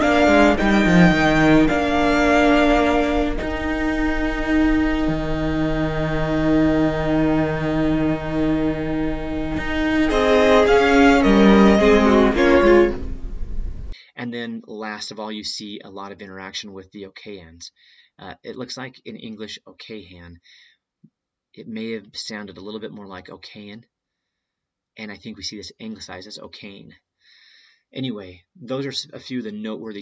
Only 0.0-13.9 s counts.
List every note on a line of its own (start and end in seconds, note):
0.00 0.27 A#3
0.00 0.56 D4
0.00 10.08 A#4
0.00 0.57 F5
0.27 0.55 G#3
0.57 0.86 G3
0.57 1.67 D#4
0.57 1.68 G5
0.86 1.11 F3
1.11 1.67 D#3
1.67 3.38 A#3
1.67 3.36 D4
1.67 3.36 F5
3.36 10.65 D#4
3.36 5.07 D#4
3.36 10.08 G5
5.07 9.56 D#3
9.57 10.11 D#4
10.08 10.67 C4
10.08 11.20 G#4
10.08 10.65 D#5
10.67 11.23 C#4
10.67 11.78 C#4
10.67 11.22 F5
11.21 11.78 G3
11.21 11.77 A#4
11.21 12.34 D#5
11.78 12.32 G#3
11.78 12.34 C4
11.78 12.05 G#4
12.05 12.34 F#4
12.32 12.60 A#3
12.32 12.63 C#4
12.32 12.91 F4
12.32 12.92 C#5
12.62 12.90 G#3
12.62 12.92 F4